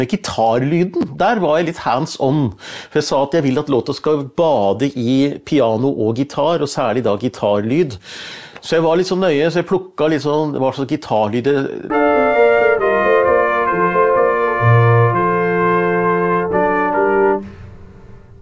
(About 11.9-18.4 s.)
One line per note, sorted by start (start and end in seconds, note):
11.90 12.13 D4
11.90 12.34 A4
11.90 12.81 D5
11.90 12.79 F5
12.14 12.34 C4
12.34 12.57 A#3
12.34 12.79 A#4
12.59 12.78 A3
12.78 13.00 G3
12.78 16.50 F4
12.78 13.02 A#4
12.78 13.24 D#5
13.02 13.26 A3
13.02 13.47 C5
13.24 13.70 A#3
13.24 13.66 D5
13.47 13.69 A#4
13.66 13.92 F3
13.66 13.91 A4
13.66 14.11 C5
13.91 14.14 A3
13.91 14.36 C5
14.15 14.60 A#3
14.15 15.14 D5
14.38 14.46 A#4
14.46 14.58 A4
14.58 15.12 A#2
14.58 15.14 A#4
15.12 16.46 F3
15.12 16.94 A4
15.12 16.48 C5
16.51 16.95 F#3
16.51 17.41 D4
16.51 16.93 D5
16.93 17.39 G3
16.93 17.42 G4
16.93 17.38 A#4